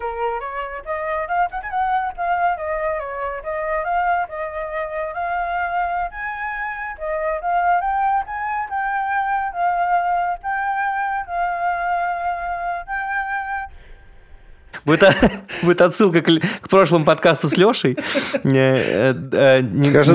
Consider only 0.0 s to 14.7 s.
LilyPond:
\new Staff \with { instrumentName = "flute" } { \time 4/4 \tempo 4 = 140 ais'4 cis''4 dis''4 f''8 fis''16 gis''16 | fis''4 f''4 dis''4 cis''4 | dis''4 f''4 dis''2 | f''2~ f''16 gis''4.~ gis''16~ |
gis''16 dis''4 f''4 g''4 gis''8.~ | gis''16 g''2 f''4.~ f''16~ | f''16 g''2 f''4.~ f''16~ | f''2 g''2 | }